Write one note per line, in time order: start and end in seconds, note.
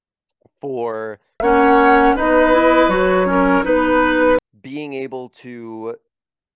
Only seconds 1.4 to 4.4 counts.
1.40 2.14 A#3
1.40 2.17 C#4
1.40 2.15 C#5
1.40 2.16 F#5
2.15 2.88 B3
2.15 2.53 D#4
2.15 3.27 B4
2.15 2.89 D#5
2.53 2.89 E4
2.88 3.62 F#3
2.88 3.26 F#4
2.88 3.63 C#5
3.26 3.63 C#4
3.26 3.65 A#4
3.63 4.39 B3
3.63 4.37 D#4
3.63 4.39 B4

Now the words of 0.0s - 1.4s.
for